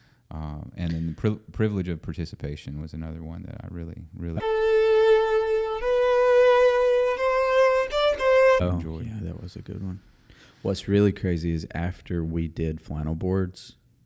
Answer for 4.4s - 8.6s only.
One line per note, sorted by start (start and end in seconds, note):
4.40 5.80 A4
5.80 7.17 B4
7.17 7.87 C5
7.91 8.15 D5
8.19 8.60 C5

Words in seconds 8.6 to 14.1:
oh enjoyed. yeah, that was a good one. What's really crazy is after we did flannel boards,